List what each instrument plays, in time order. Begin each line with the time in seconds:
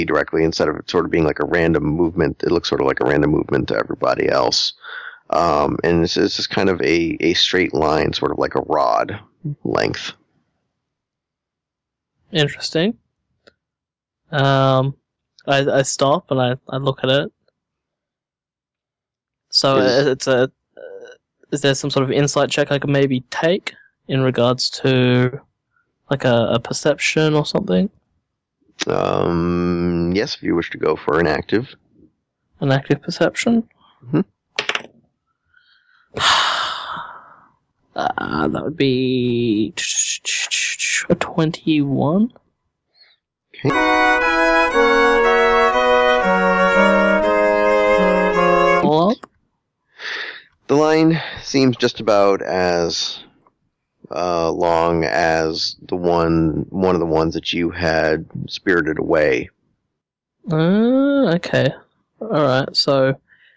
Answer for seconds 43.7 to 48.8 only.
43.70 bassoon D#4, trombone F#4, trumpet B4, violin F#5
44.20 trombone E4, bassoon E4, violin G#5
44.70 bassoon A#3, trombone C#4, trumpet C#5, violin F#5
45.23 trombone F#4, violin E5
45.71 bassoon B3, trumpet B4, violin D#5
46.21 bassoon F#3, trumpet A#4, violin C#5
46.73 bassoon G3, trombone D#4
47.20 bassoon G#3, trumpet G#4, violin C5
47.97 bassoon F#3
48.32 bassoon F3, trombone F4, violin C#5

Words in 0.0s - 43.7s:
directly instead of it sort of being like a random movement. It looks sort of like a random movement to everybody else. Um, and it's, it's just kind of a, a straight line, sort of like a rod length. Interesting. Um, I, I stop and I, I look at it. So Is- it's a. Is there some sort of insight check I could maybe take in regards to like a, a perception or something? Um, yes, if you wish to go for an active. An active perception? Mhm. Uh, that would be a 21 Okay.